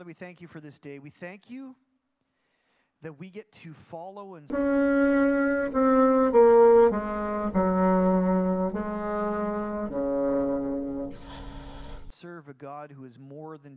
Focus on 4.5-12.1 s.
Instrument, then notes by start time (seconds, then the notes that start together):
bassoon
4.50 C#4
5.72 C4
6.32 A#3
6.90 G#3
7.53 F#3
8.73 G#3
9.89 C#3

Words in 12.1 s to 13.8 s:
serve a God who is more than